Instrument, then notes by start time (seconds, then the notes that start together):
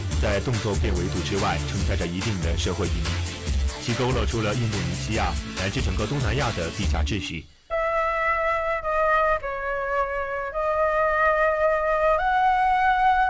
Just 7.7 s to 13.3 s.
flute
7.70 E5
8.82 D#5
9.41 C#5
10.52 D#5
12.18 F#5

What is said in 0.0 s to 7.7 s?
在动作片维度之外承载着一定的社会意义，其勾勒出了印度尼西亚乃至整个东南亚的地下秩序，